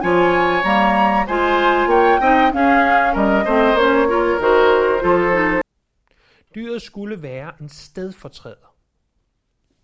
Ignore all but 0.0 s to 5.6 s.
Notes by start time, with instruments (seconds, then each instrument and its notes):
0.00 bassoon F3, clarinet F4, oboe C#5, flute G#5
0.63 bassoon G3, clarinet A#3, flute A#5
1.26 bassoon G#3, clarinet F4, oboe C5, flute G#5
1.86 bassoon A#3, oboe C#5, flute G5
2.20 bassoon C4, clarinet D#4, oboe D#5
2.51 clarinet C#4, bassoon C#4, oboe G#4, flute F5
3.12 bassoon G3, oboe A#4, flute D#5
3.44 bassoon A3, clarinet C4, oboe C5
3.73 bassoon A#3, clarinet C#4, flute C#5
4.08 clarinet F4, oboe A#4
4.39 bassoon D#3, clarinet F#4, flute C5
4.99 bassoon F3, clarinet F4, oboe A4
5.32 clarinet D#4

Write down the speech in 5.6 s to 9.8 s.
Dyret skulle være en stedfortræder.